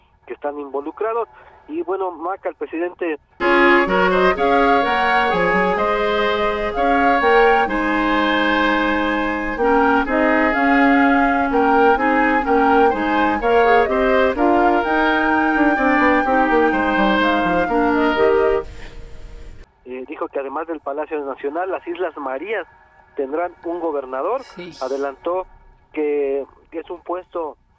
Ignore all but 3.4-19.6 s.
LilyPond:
<<
  \new Staff \with { instrumentName = "flute" } { \time 4/4 \tempo 4 = 126 cis''4. dis''8 f''4 fis''4 | gis''4 dis''2 f''4 | g''4 gis''2.~ | gis''4 g''4 dis''4 f''4~ |
f''4 g''4 gis''4 g''4 | gis''4 f''4 dis''4 f''4 | g''1~ | g''4 f''4. dis''4. | }
  \new Staff \with { instrumentName = "oboe" } { \time 4/4 gis'4 ais'8 c''8 cis''2~ | cis''4 c''2 cis''4~ | cis''4 c''2.~ | c''4 ais'4 gis'2~ |
gis'4 ais'4 gis'4 ais'4 | c''4 cis''4 c''4 ais'4~ | ais'2 d''4 g'4 | c''2 ais'2 | }
  \new Staff \with { instrumentName = "clarinet" } { \time 4/4 f'4 fis'4 gis'4 ais'4 | gis'1 | ais'4 dis'2.~ | dis'4 cis'4 dis'4 cis'4~ |
cis'2 dis'4 cis'4 | dis'4 ais'8 gis'8 g'4 f'4 | dis'2 d'4 dis'4~ | dis'2 d'4 g'4 | }
  \new Staff \with { instrumentName = "bassoon" } { \time 4/4 cis'4 fis4 cis'4 ais4 | f8 fis8 gis2 cis'4 | ais4 gis2.~ | gis4 ais4 c'4 cis'4~ |
cis'4 ais4 c'4 ais4 | gis4 ais4 c'4 d'4 | dis'4. d'8 c'8 b8 c'8 ais8 | gis8 g8 gis8 f8 ais4 dis4 | }
>>